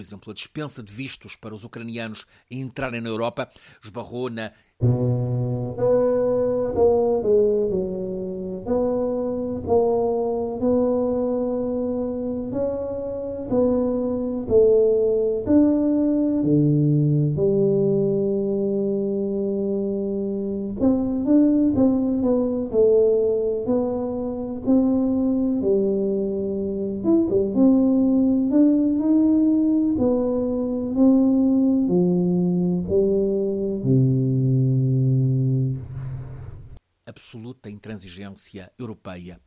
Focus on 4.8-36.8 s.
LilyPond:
\new Staff \with { instrumentName = "tuba" } { \time 4/4 \tempo 4 = 62 b,4 b4 ais8 gis8 fis4 | b4 ais4 b2 | cis'4 b4 a4 d'4 | d4 g2.~ |
g8 c'8 d'8 c'8 b8 a4 b8~ | b8 c'4 g4. e'16 g16 c'8~ | c'8 d'8 dis'4 b4 c'4 | f4 g4 c2 | }